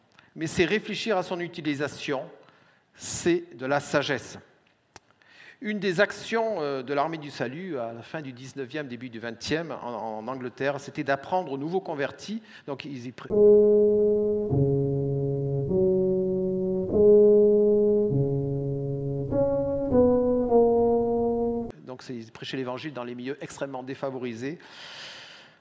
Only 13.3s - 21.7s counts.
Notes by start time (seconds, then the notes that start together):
13.30 G#3
14.51 C#3
15.68 F#3
16.92 G#3
18.10 C#3
19.31 C#4
19.91 B3
20.48 A#3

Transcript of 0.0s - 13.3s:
mais c'est réfléchir à son utilisation. C'est de la sagesse. Une des actions euh, de l'armée du salut à la fin du 19e, début du 20e en, Angleterre, c'était d'apprendre aux nouveaux convertis, donc ils,